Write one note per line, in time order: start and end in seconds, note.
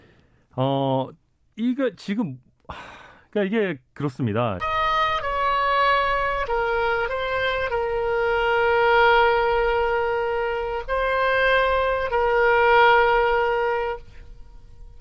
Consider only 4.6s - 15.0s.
4.60 5.21 D#5
5.21 6.46 C#5
6.48 7.09 A#4
7.09 7.70 C5
7.70 10.82 A#4
10.88 12.10 C5
12.10 13.98 A#4